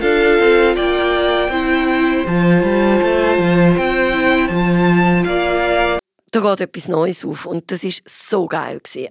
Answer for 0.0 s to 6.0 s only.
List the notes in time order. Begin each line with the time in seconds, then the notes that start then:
0.00 D4 F4 A4 F5
0.38 C4
0.75 A#3 D5 G5
1.48 C4 E4 C5
2.26 F3 F4 A5
2.62 G3
3.02 A3
3.38 F3
3.77 C4 G5
4.12 E4
4.47 F3 F4 A5
5.24 A#3 D5 F5